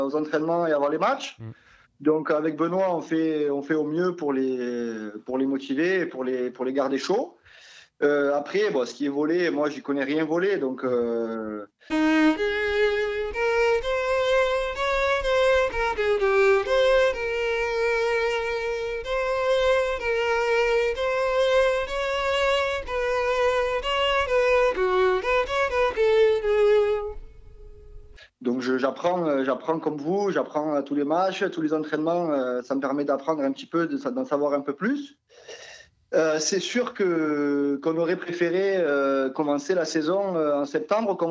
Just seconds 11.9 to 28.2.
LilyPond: \new Staff \with { instrumentName = "violin" } { \time 4/4 \tempo 4 = 126 dis'4 gis'2 ais'4 | c''2 cis''4 c''4 | ais'8 gis'8 g'4 c''4 ais'4~ | ais'2. c''4~ |
c''4 ais'2 c''4~ | c''4 cis''2 b'4~ | b'4 cis''4 b'4 fis'4 | b'8 cis''8 b'8 a'4 gis'4. | }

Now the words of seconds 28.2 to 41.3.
donc j'apprends j'apprends comme vous, j'apprends à tous les matchs, tous les entraînements. euh, ça me permet d'apprendre un petit peu, de- d'en savoir un peu plus. Euh, c'est sûr que qu'on aurait préféré euh, commencer la saison euh, en septembre comme